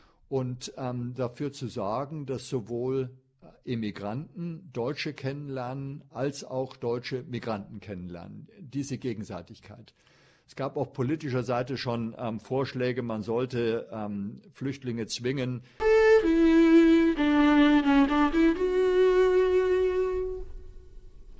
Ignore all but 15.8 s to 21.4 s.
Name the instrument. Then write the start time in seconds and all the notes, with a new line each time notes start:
viola
15.80 A4
16.23 E4
17.17 D4
17.83 C#4
18.08 D4
18.32 E4
18.55 F#4